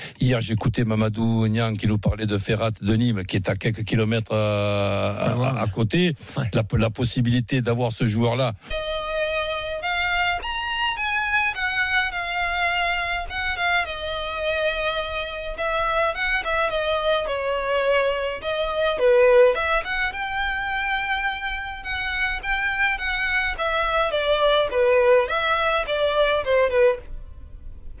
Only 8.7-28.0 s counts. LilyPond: \new Staff \with { instrumentName = "violin" } { \time 4/4 \tempo 4 = 105 dis''2 f''4 ais''4 | gis''4 fis''4 f''2 | fis''8 f''8 dis''2. | e''4 fis''8 e''8 dis''4 cis''4~ |
cis''4 dis''4 b'4 e''8 fis''8 | g''2. fis''4 | g''4 fis''4 e''4 d''4 | b'4 e''4 d''4 c''8 b'8 | }